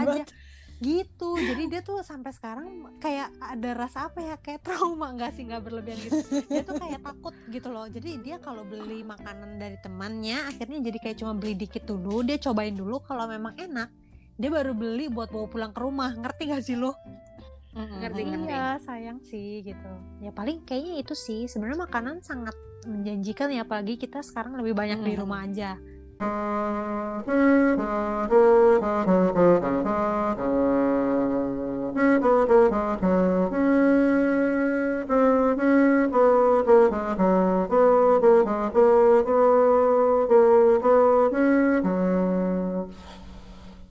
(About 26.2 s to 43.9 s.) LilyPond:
\new Staff \with { instrumentName = "bassoon" } { \time 4/4 \tempo 4 = 115 gis2 cis'4 gis4 | ais4 gis8 fis8 f8 cis8 gis4 | cis2. cis'8 b8 | ais8 gis8 fis4 cis'2~ |
cis'4 c'4 cis'4 b4 | ais8 gis8 fis4 b4 ais8 gis8 | ais4 b2 ais4 | b4 cis'4 fis2 | }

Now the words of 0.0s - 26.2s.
banget. Gitu. Jadi dia tuh sampai sekarang kayak ada rasa apa ya? Kayak trauma nggak sih? Nggak berlebihan gitu. Dia tuh kayak takut gitu loh. Jadi dia kalau beli makanan dari temannya akhirnya jadi kayak cuma beli dikit dulu. Dia cobain dulu. Kalau memang enak dia baru beli buat bawa pulang ke rumah. Ngerti gak sih lo. Ngerti, ngerti. Iya sayang sih gitu. Ya paling kayaknya itu sih. Sebenarnya makanan sangat menjanjikan ya. Apalagi kita sekarang lebih banyak di rumah aja.